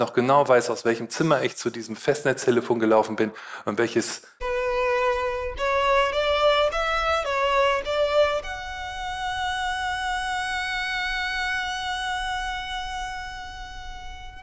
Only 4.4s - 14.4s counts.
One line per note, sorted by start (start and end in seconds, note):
4.40 5.55 B4
5.57 6.12 C#5
6.12 6.69 D5
6.71 7.24 E5
7.24 7.82 C#5
7.85 8.42 D5
8.43 14.42 F#5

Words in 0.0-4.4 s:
noch genau weiß, aus welchem Zimmer ich zu diesem Festnetztelefon gelaufen bin und welches